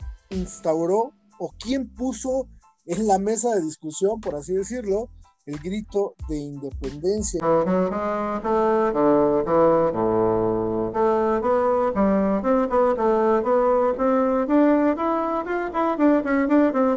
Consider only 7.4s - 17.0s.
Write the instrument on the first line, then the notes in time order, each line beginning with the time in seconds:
bassoon
7.40 E3
7.65 F#3
7.90 G#3
8.43 A3
8.92 D3
9.45 E3
9.92 A2
10.93 A3
11.41 B3
11.94 G3
12.42 C4
12.69 B3
12.96 A3
13.42 B3
13.97 C4
14.47 D4
14.96 E4
15.45 F4
15.73 E4
15.97 D4
16.24 C#4
16.48 D4
16.73 C4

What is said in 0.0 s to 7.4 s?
instauró o quién puso en la mesa de discusión, por así decirlo, el grito de independencia.